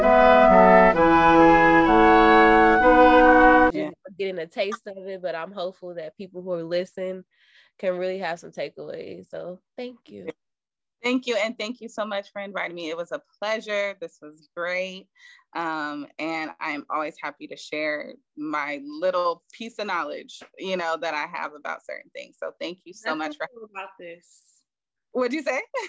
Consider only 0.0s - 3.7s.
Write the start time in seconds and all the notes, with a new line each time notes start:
0.00 G#3 B3 B4 E5
0.48 F#3 A4
0.93 E3 E4 B4 G#5
1.38 G#4
1.85 A3 C#5 F#5
2.79 B3 D#4 B4
3.23 F#4